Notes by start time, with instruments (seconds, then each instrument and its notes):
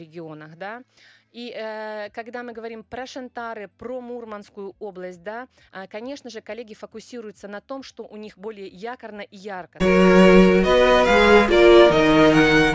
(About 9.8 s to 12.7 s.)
9.80 cello F#3, viola F#4, violin A#4 C#5
10.63 cello B3, violin B4 D#5
11.05 cello G#3, viola G#4, violin F5
11.48 cello A#3, viola F4, violin A#4 D5
11.89 cello D#3, viola D#4, violin D#5
12.33 violin F#5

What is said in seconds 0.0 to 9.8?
регионах, да. И э, когда мы говорим про Шантары, про Мурманскую область, да, э, конечно же, коллеги фокусируются на том, что у них более якорно и ярко.